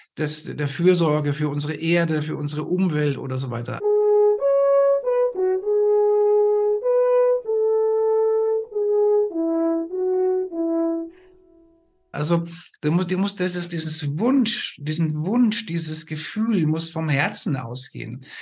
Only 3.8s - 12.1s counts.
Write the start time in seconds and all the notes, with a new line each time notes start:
3.80 G#4
4.38 C#5
5.03 B4
5.35 F#4
5.62 G#4
6.81 B4
7.45 A4
8.71 G#4
9.30 E4
9.90 F#4
10.50 E4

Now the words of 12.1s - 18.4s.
Also da muss, die muss das ist dieses Wunsch, diesen Wunsch, dieses Gefühl muss vom Herzen ausgehen.